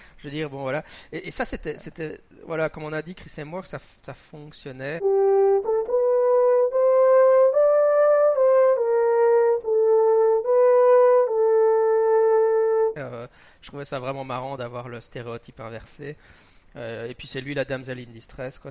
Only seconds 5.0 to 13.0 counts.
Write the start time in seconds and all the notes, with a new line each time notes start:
5.00 G4
5.64 A4
5.88 B4
6.71 C5
7.53 D5
8.36 C5
8.76 A#4
9.64 A4
10.44 B4
11.27 A4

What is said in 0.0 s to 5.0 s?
Je veux dire bon voilà. Et, et ça c'était c'était voilà comme on a dit Chris Hemsworth ça ça fonctionnait.